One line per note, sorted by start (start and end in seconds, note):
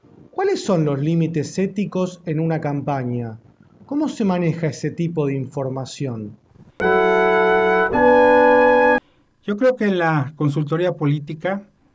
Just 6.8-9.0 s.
6.80 7.90 F#3
6.80 7.90 E4
6.80 7.89 A4
6.80 7.89 F#5
7.91 8.98 B3
7.91 8.98 D4
7.91 8.98 B4
7.91 8.98 G#5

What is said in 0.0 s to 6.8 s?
¿Cuáles son los límites éticos en una campaña? ¿Cómo se maneja ese tipo de información?